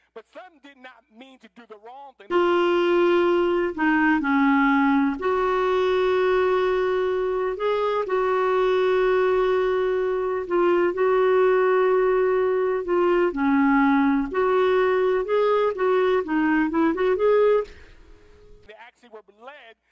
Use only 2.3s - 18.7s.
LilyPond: \new Staff \with { instrumentName = "clarinet" } { \time 4/4 \tempo 4 = 125 f'2. dis'4 | cis'2 fis'2~ | fis'2. gis'4 | fis'1~ |
fis'4 f'4 fis'2~ | fis'2 f'4 cis'4~ | cis'4 fis'2 gis'4 | fis'4 dis'4 e'8 fis'8 gis'4 | }